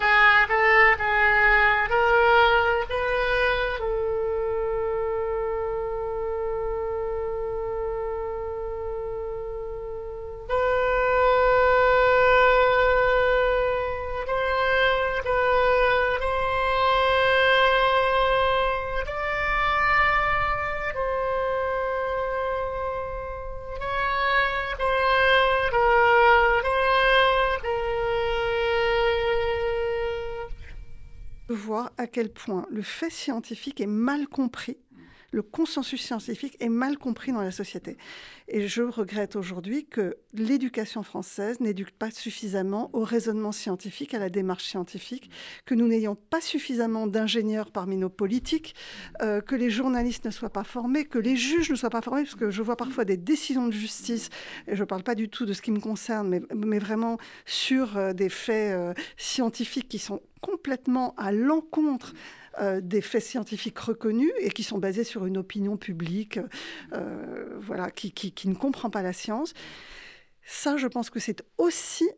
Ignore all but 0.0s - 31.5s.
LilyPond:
\new Staff \with { instrumentName = "oboe" } { \time 4/4 \tempo 4 = 63 gis'8 a'8 gis'4 ais'4 b'4 | a'1~ | a'2. b'4~ | b'2. c''4 |
b'4 c''2. | d''2 c''2~ | c''4 cis''4 c''4 ais'4 | c''4 ais'2. | }